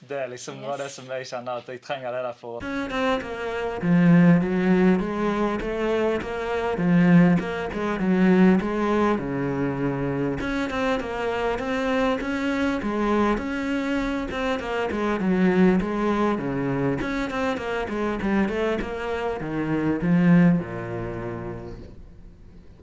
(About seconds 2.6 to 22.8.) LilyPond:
\new Staff \with { instrumentName = "cello" } { \time 4/4 \tempo 4 = 100 cis'8 c'8 ais4 f4 fis4 | gis4 a4 ais4 f4 | ais8 gis8 fis4 gis4 cis4~ | cis4 cis'8 c'8 ais4 c'4 |
cis'4 gis4 cis'4. c'8 | ais8 gis8 fis4 gis4 cis4 | cis'8 c'8 ais8 gis8 g8 a8 ais4 | dis4 f4 ais,2 | }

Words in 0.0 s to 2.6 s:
Det er liksom noe av det som jeg kjenner at jeg trenger det der for